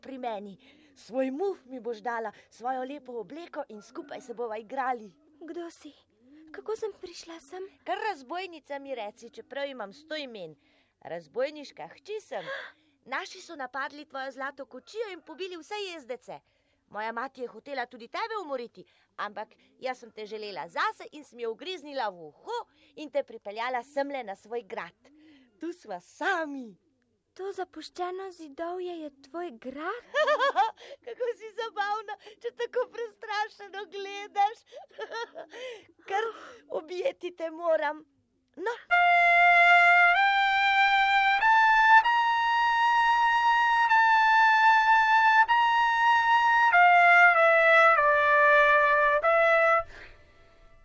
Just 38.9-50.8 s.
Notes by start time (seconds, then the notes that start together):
38.90 F5
40.14 G5
41.40 A5
42.03 A#5
43.89 A5
45.47 A#5
46.72 F5
47.35 E5
47.96 D5
49.22 E5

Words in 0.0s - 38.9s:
pri meni. Svoj muf mi boš dala, svojo lepo obleko in skupaj se bova igrali. Kdo si? Kako sem prišla sem? Kar razbojnica mi reci, čeprav imam sto imen. Razbojniška hči sem. Naši so napadli tvojo zlato kočijo in pobili vse jezdece. Moja mati je hotela tudi tebe umoriti, ampak jaz sem te želela zase in sem jo ugriznila v uho in te pripeljala semle na svoj grad. Tu smo sami. To zapuščeno zidovje je tvoj grad? Kako si zabavna, če tako prestrašeno gledaš. Kar objeti te moram. No,